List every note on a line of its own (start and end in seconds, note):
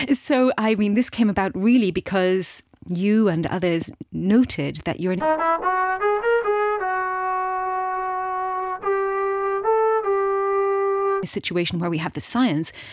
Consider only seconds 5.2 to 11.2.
5.20 5.38 D#4
5.38 5.59 E4
5.62 6.00 F#4
6.00 6.20 G#4
6.22 6.42 A#4
6.43 6.80 G#4
6.80 8.81 F#4
8.83 9.63 G4
9.63 10.03 A4
10.03 11.23 G4